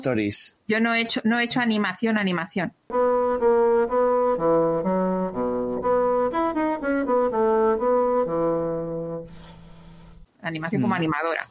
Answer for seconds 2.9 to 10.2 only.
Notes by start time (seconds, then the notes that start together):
2.90 B3
3.39 A#3
3.88 B3
4.37 E3
4.83 F#3
5.31 B2
5.81 B3
6.32 E4
6.54 D#4
6.81 C#4
7.05 B3
7.31 A3
7.77 B3
8.25 E3